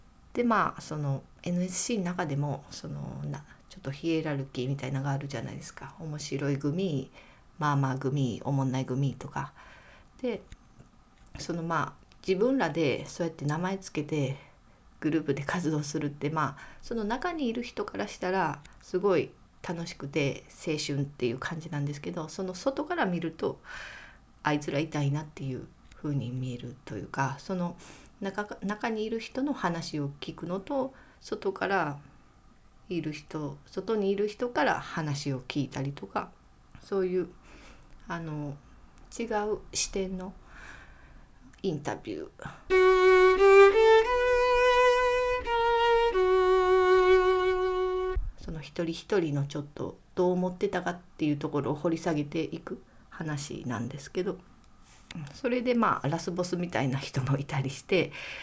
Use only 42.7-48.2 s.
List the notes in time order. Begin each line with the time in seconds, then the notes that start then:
42.70 F#4
43.38 G4
43.72 A4
44.05 B4
45.45 A#4
46.12 F#4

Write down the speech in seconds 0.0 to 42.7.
でまあその NSC の中でもそのなちょっとヒエラルキーみたいなのがあるじゃないですか面白い組 まあまあ組おもんない組とかでそのまあ自分らでそうやって名前つけてグループで活動するってまあその中にいる人からしたらすごい楽しくて青春っていう感じなんですけどその外から見るとあいつら痛いなっていう風に見えるというかその中中にいる人の話を聞くのと外からいる人外にいる人から話を聞いたりとかそういうあの違う視点のインタビュー